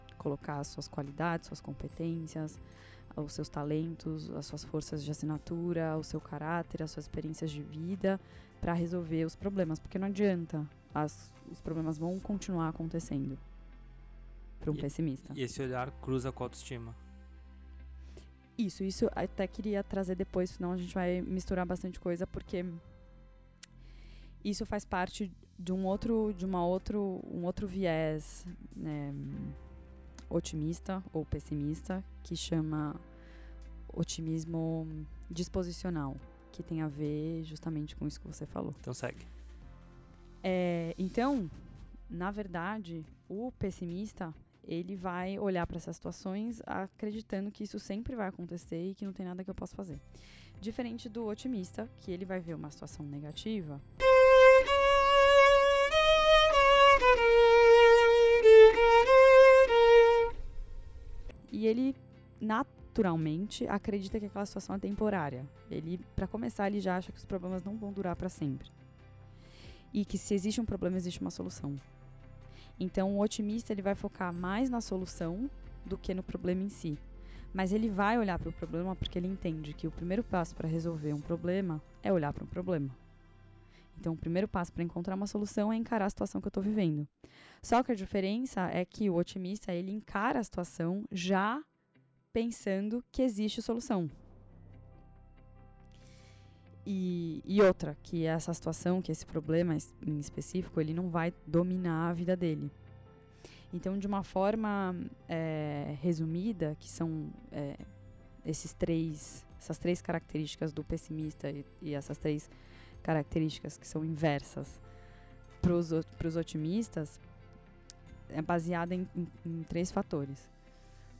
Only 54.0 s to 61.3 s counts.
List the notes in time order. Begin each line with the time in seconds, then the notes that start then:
54.00 C5
54.66 C#5
55.91 D#5
56.52 C#5
57.00 B4
57.16 A#4
58.42 A4
58.74 A#4
59.05 C5
59.67 A#4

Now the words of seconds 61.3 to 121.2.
e ele naturalmente acredita que aquela situação é temporária. Ele, para começar, ele já acha que os problemas não vão durar para sempre. E que se existe um problema, existe uma solução. Então, o otimista ele vai focar mais na solução do que no problema em si. Mas ele vai olhar para o problema porque ele entende que o primeiro passo para resolver um problema é olhar para o problema. Então, o primeiro passo para encontrar uma solução é encarar a situação que eu estou vivendo. Só que a diferença é que o otimista ele encara a situação já pensando que existe solução. E, e outra, que essa situação, que esse problema em específico, ele não vai dominar a vida dele. Então, de uma forma é, resumida, que são é, esses três, essas três características do pessimista e, e essas três características que são inversas para os otimistas, é baseada em, em- em três fatores.